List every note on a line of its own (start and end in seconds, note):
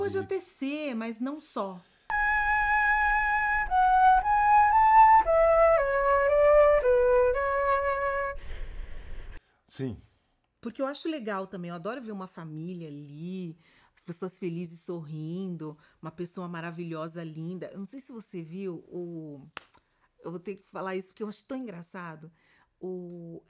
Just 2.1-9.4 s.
2.10 3.67 G#5
3.68 4.20 F#5
4.22 4.71 G#5
4.71 5.23 A5
5.25 5.77 E5
5.77 6.29 C#5
6.29 6.81 D5
6.82 7.33 B4
7.33 8.38 C#5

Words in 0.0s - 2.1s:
Pode ali. até ser, mas não só.